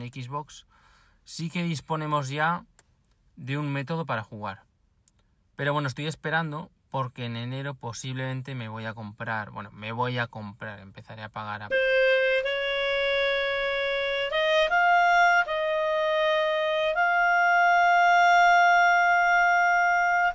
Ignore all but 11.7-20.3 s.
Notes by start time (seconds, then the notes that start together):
11.70 C5
12.44 C#5
14.31 D#5
14.69 F5
15.46 D#5
16.94 F5